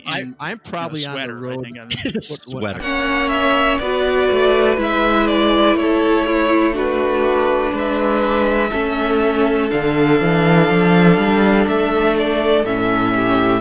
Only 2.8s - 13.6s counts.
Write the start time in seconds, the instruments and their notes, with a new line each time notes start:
2.80 cello A#3, viola C#4, violin C#5 F#5
3.28 violin E5
3.78 cello B3, viola F#4, violin B4 D5
4.31 cello A3
4.77 cello G#3, viola E4, violin E5
5.26 violin D5
5.74 cello A3, violin C#5
5.81 violin A4
6.26 violin E4
6.72 viola D4, violin F#4 B4
7.72 cello G#3, violin B4 E5
8.70 cello A3, viola C#4, violin A4
9.70 cello D3, viola D4, violin F5
10.20 cello E3
10.69 cello F3
11.17 cello G3
11.67 cello A3, violin E5
12.18 violin D5
12.64 cello A2, viola C#4, violin E5
13.15 violin G4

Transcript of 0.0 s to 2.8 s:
I, in i'm probably a on the sweater, I road think. I mean, what- what- Sweater.